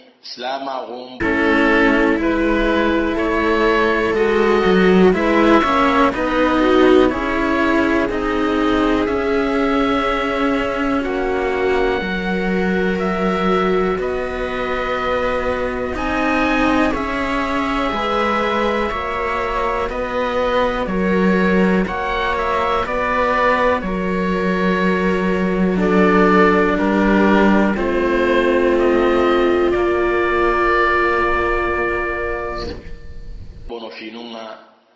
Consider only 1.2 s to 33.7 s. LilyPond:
<<
  \new Staff \with { instrumentName = "oboe" } { \time 4/4 \tempo 4 = 61 a'4 b'4 cis''4 dis''4 | e''4 dis''4 cis''4 dis''4 | e''2 fis''2 | e''4 dis''2 gis''4 |
e''2. dis''4 | cis''4 fis''8 e''8 d''4 cis''4~ | cis''4 d''4 ais'4 c''4 | dis''4 d''2. | }
  \new Staff \with { instrumentName = "viola" } { \time 4/4 e'2 a'2 | b'8 cis''8 b'8 fis'8 gis'2~ | gis'2 fis'4 ais'4~ | ais'4 b'2 dis''4 |
cis''4 b'4 cis''4 b'4 | ais'4 cis''4 b'4 ais'4~ | ais'4 a'4 g'4 f'4~ | f'1 | }
  \new Staff \with { instrumentName = "cello" } { \time 4/4 cis'4 e'2 fis'4 | e'8 cis'8 dis'4 e'4 dis'4 | cis'2. fis'4~ | fis'2. dis'4 |
gis'2 fis'2~ | fis'1~ | fis'4 d'2 c'4~ | c'4 ais2. | }
  \new Staff \with { instrumentName = "cello" } { \time 4/4 a4 gis4 a4 gis8 fis8 | gis8 ais8 b4 cis'4 c'4 | cis'2 ais4 fis4~ | fis4 b2 c'4 |
cis'4 gis4 ais4 b4 | fis4 ais4 b4 fis4~ | fis2 g4 a4~ | a4 ais2. | }
>>